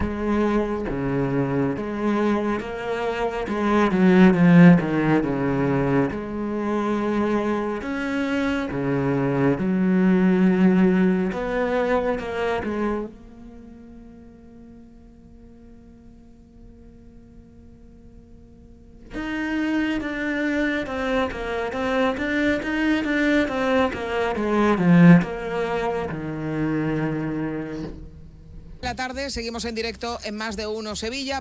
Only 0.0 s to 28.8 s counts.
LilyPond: \new Staff \with { instrumentName = "cello" } { \time 4/4 \tempo 4 = 69 gis4 cis4 gis4 ais4 | gis8 fis8 f8 dis8 cis4 gis4~ | gis4 cis'4 cis4 fis4~ | fis4 b4 ais8 gis8 ais4~ |
ais1~ | ais2 dis'4 d'4 | c'8 ais8 c'8 d'8 dis'8 d'8 c'8 ais8 | gis8 f8 ais4 dis2 | }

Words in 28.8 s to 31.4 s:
la tarde, seguimos en directo en Más de Uno Sevilla.